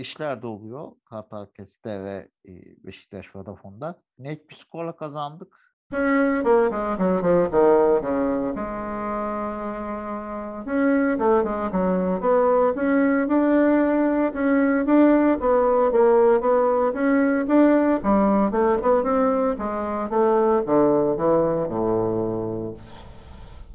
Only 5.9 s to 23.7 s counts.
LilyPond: \new Staff \with { instrumentName = "bassoon" } { \time 4/4 \tempo 4 = 114 cis'4 ais8 gis8 fis8 f8 dis4 | cis4 gis2.~ | gis4 cis'4 a8 gis8 fis4 | b4 cis'4 d'2 |
cis'4 d'4 b4 ais4 | b4 cis'4 d'4 g4 | a8 b8 c'4 gis4 a4 | d4 e4 a,2 | }